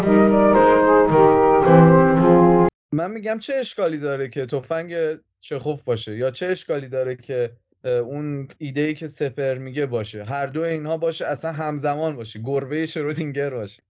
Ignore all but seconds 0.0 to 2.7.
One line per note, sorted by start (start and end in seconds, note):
0.00 0.54 G3
0.00 1.63 D#4
0.00 0.82 A#4
0.00 0.29 D#5
0.31 0.54 D5
0.54 1.09 G#3
0.54 1.07 C5
0.82 1.08 G#4
1.10 1.63 D#3
1.10 2.16 G4
1.10 1.64 A#4
1.63 2.18 E3
1.63 2.69 C4
1.63 2.18 C5
2.16 2.69 F3
2.16 2.69 F4
2.16 2.69 G#4